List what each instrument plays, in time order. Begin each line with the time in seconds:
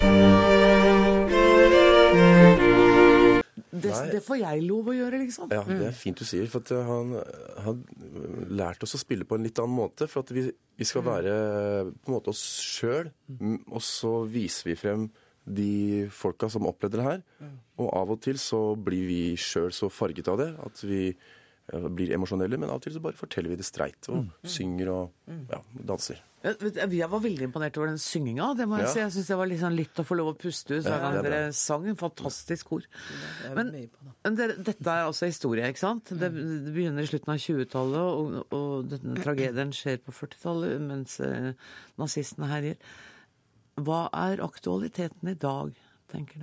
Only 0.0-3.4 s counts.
0.00 cello G2, viola G4, violin A#4 D5
0.43 cello G3
1.26 cello A3, viola F4, violin C5
1.72 cello A#3, violin D5
1.93 violin A#4
2.12 cello F3, violin C5
2.35 viola D#4, violin A4
2.55 cello A#2, viola D4, violin F4 A#4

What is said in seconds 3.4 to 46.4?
Det, det får jeg lov å gjøre, liksom. Ja, det er mm. fint du sier. For eh, han har lært oss å spille på en litt annen måte. For at vi, vi skal mm. være på en måte oss sjøl, og så viser vi frem de folka som opplevde det her. Og av og til så blir vi sjøl så farget av det at vi blir emosjonelle, men av og til så bare forteller vi det streit. Og mm. synger og ja, danser. Jeg var veldig imponert over den synginga. Det må jeg ja. si. Jeg syns det var liksom litt å få lov å puste ut hver gang dere sang. En fantastisk kor. Men, men det, dette er altså historie, ikke sant? Det, det begynner i slutten av 20-tallet, og, og denne tragedien skjer på 40-tallet mens eh, nazistene herjer. Hva er aktualiteten i dag, tenker